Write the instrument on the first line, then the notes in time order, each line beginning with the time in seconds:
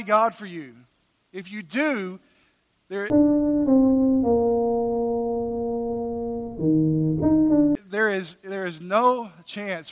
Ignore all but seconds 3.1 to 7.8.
tuba
3.10 D4
3.65 C4
4.23 A#3
6.58 D#3
7.21 D#4
7.50 D4